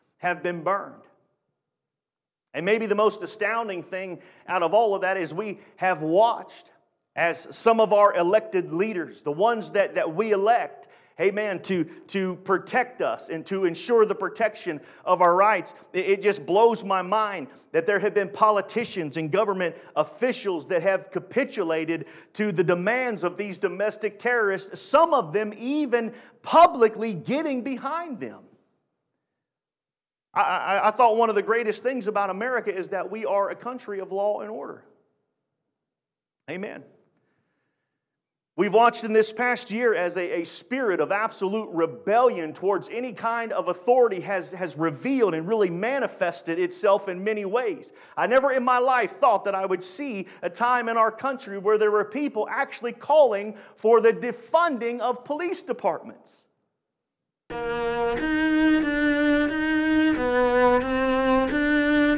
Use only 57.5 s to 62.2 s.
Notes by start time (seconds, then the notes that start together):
57.50 A#3
58.19 D#4
58.82 D4
59.48 D#4
60.16 B3
60.82 C4
61.50 D4